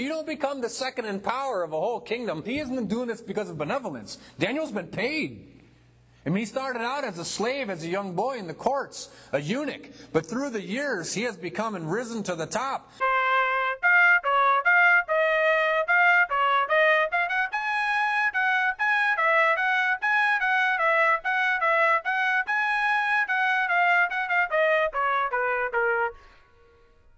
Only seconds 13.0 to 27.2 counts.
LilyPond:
\new Staff \with { instrumentName = "trumpet" } { \time 4/4 \tempo 4 = 146 c''2 f''4 cis''4 | f''4 dis''2 f''4 | cis''4 dis''4 f''8 fis''8 gis''4~ | gis''4 fis''4 gis''4 e''4 |
fis''4 gis''4 fis''4 e''4 | fis''4 e''4 fis''4 gis''4~ | gis''4 fis''4 f''4 fis''8 f''8 | dis''4 cis''4 b'4 ais'4 | }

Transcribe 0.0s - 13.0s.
You don't become the second in power of a whole kingdom. He isn't been doing this because of benevolence. Daniel's been paid. I mean, he started out as a slave, as a young boy in the courts, a eunuch. But through the years, he has become and risen to the top.